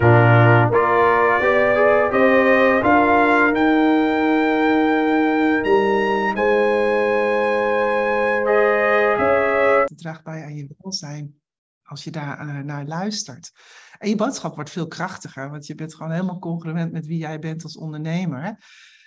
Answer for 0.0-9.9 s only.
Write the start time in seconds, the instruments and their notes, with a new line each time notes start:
0.00 tuba A#2, trombone D4, horn F4, trumpet A#4
0.69 tuba A#3, trombone F4, horn A#4, trumpet D5
1.40 tuba B3, trombone G4, horn D5
1.75 trombone G#4
2.10 tuba C4, trombone G4, horn C5, trumpet D#5
2.82 tuba D4, trombone F4, horn A#4, trumpet F5
3.51 trombone D#4, tuba D#4, trumpet G5
5.64 tuba G3, trumpet A#5
6.35 tuba G#3, horn C5, trumpet G#5
8.45 trombone G#4, trumpet D#5
9.17 tuba C#4, horn C#5, trumpet E5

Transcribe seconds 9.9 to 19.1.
Het draagt bij aan je welzijn als je daar uh, naar luistert. En je boodschap wordt veel krachtiger, want je bent gewoon helemaal congruent met wie jij bent als ondernemer.